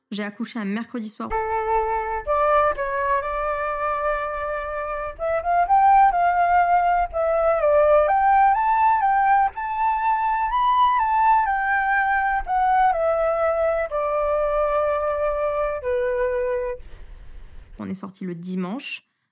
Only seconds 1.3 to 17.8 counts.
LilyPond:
\new Staff \with { instrumentName = "flute" } { \time 4/4 \tempo 4 = 124 a'2 d''4 cis''4 | d''1 | e''8 f''8 g''4 f''2 | e''4 d''4 g''4 a''4 |
g''4 a''2 b''4 | a''4 g''2 fis''4 | e''2 d''2~ | d''2 b'2 | }